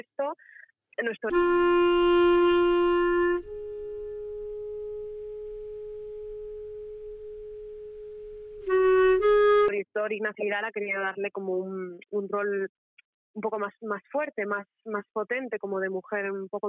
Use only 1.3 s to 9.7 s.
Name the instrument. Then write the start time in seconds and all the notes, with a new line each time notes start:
clarinet
1.30 F4
3.39 G#4
8.66 F#4
9.19 G#4